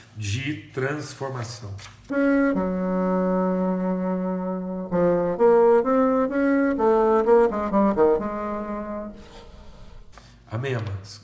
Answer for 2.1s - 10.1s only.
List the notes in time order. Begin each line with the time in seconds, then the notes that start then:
2.10 C#4
2.54 F#3
4.90 F3
5.37 A#3
5.83 C4
6.28 C#4
6.77 A3
7.25 A#3
7.50 G#3
7.71 G3
7.95 D#3
8.18 G#3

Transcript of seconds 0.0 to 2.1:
de transformação.